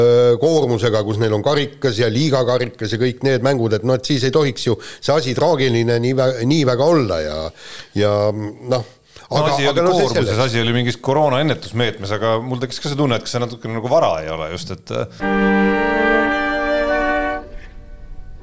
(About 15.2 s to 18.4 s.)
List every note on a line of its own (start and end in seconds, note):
15.20 15.75 G3
15.20 17.43 D4
15.20 16.87 G4
15.20 16.30 A#4
15.75 16.30 A3
16.30 17.41 A#3
16.30 17.41 D5
16.87 17.42 F#4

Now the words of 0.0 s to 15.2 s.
koormusega, kus neil on karikas ja liigakarikas ja kõik need mängud, et noh, et siis ei tohiks ju see asi traagiline nii, nii väga olla ja, ja noh aga no,, asi ei olnud koormuses, asi oli mingis koroona ennetusmeetmes, aga mul tekkis ka see tunne, et kas see natukene nagu vara ei ole just, et